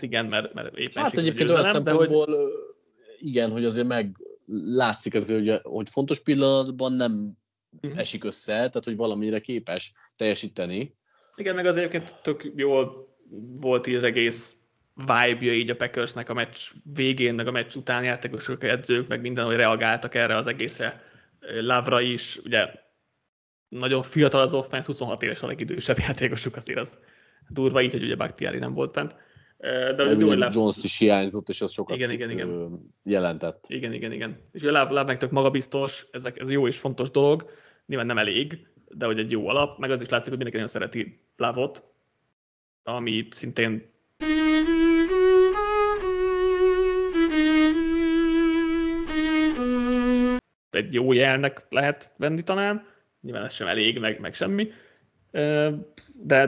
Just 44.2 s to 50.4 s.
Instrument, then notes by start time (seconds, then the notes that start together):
viola
44.21 D#4
44.65 E4
45.07 F#4
45.53 G#4
46.01 F#4
47.13 E4
47.30 D#4
47.72 E4
49.08 D#4
49.56 B3